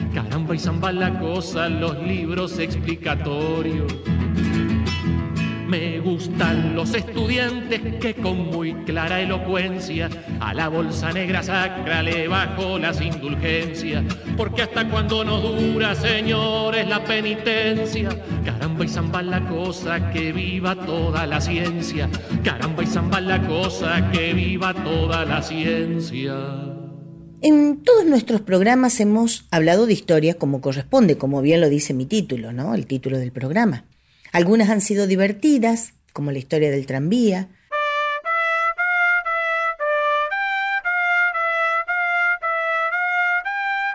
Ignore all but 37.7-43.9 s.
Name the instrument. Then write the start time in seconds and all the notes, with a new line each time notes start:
trumpet
37.71 D5
38.24 E5
38.77 F5
39.24 E5
39.79 D5
40.30 G5
40.84 F5
41.33 E5
41.87 F5
42.41 E5
42.91 F5
43.44 G5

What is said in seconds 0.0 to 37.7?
Caramba y zamba la cosa, los libros explicatorios. Me gustan los estudiantes que con muy clara elocuencia a la bolsa negra sacra le bajo las indulgencias. Porque hasta cuando nos dura, señores, la penitencia. Caramba y zamba la cosa, que viva toda la ciencia. Caramba y zamba la cosa, que viva toda la ciencia. En todos nuestros programas hemos hablado de historias como corresponde, como bien lo dice mi título, ¿no? El título del programa. Algunas han sido divertidas, como la historia del tranvía,